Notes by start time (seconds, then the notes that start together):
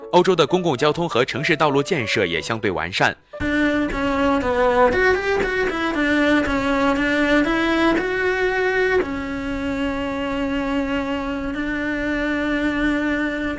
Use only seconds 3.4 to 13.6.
3.40 D4
3.92 C#4
4.41 B3
4.93 F#4
5.14 G4
5.43 F#4
5.69 E4
5.94 D4
6.46 C#4
6.96 D4
7.44 E4
7.98 F#4
9.01 C#4
11.54 D4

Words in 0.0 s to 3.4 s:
欧洲的公共交通和城市道路建设也相对完善，